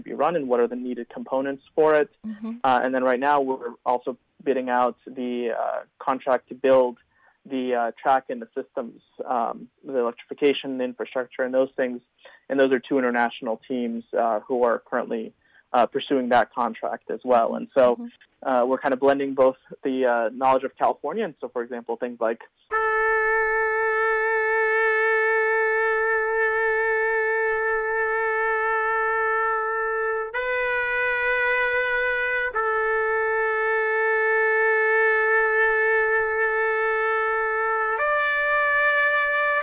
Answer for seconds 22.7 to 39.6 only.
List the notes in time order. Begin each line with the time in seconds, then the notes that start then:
22.71 A4
30.33 B4
32.54 A4
37.98 D5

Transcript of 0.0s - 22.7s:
be run and what are the needed components for it. Mm-hmm. Uh, and then right now, we're also bidding out the uh, contract to build the uh, track and the systems, um, the electrification, the infrastructure, and those things. And those are two international teams uh, who are currently uh, pursuing that contract as well. And so mm-hmm. Uh, we're kind of blending both the uh, knowledge of California, and so, for example, things like